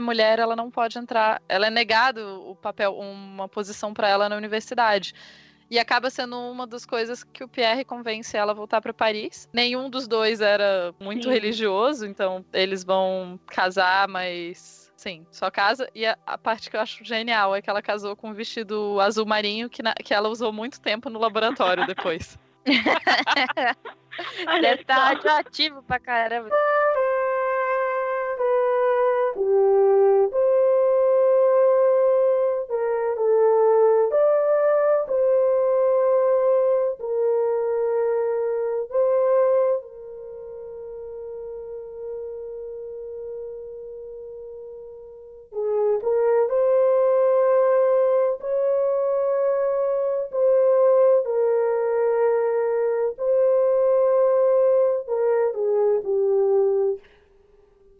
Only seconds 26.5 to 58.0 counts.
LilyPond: \new Staff \with { instrumentName = "horn" } { \time 4/4 \tempo 4 = 63 d''8 c''4. b'4 g'4 | c''2~ c''8 ais'8 a'4 | d''4 c''2 ais'4~ | ais'4 c''4 ais'2~ |
ais'1 | gis'8 ais'8 c''2 cis''4~ | cis''4 c''4 ais'2 | c''2 ais'8 gis'8 g'4 | }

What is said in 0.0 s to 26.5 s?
é mulher, ela não pode entrar, ela é negado o papel, uma posição para ela na universidade. E acaba sendo uma das coisas que o Pierre convence ela a voltar para Paris. Nenhum dos dois era muito Sim. religioso, então eles vão casar, mas Sim, só casa. E a, a, parte que eu acho genial é que ela casou com um vestido azul marinho que, na, que ela usou muito tempo no laboratório depois. Deve estar radioativo pra caramba